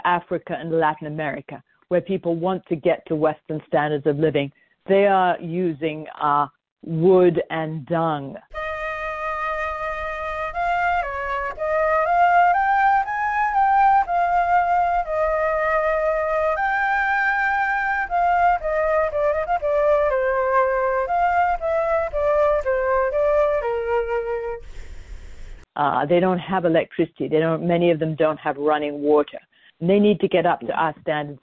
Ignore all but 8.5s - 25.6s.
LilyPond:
\new Staff \with { instrumentName = "flute" } { \time 4/4 \tempo 4 = 119 dis''1 | f''4 cis''4 dis''4 f''4 | g''4 gis''4 g''4 f''4~ | f''4 dis''2. |
g''2. f''4 | dis''4 d''8 dis''16 f''16 d''4 c''4~ | c''4 f''4 e''4 d''4 | c''4 d''4 ais'2 | }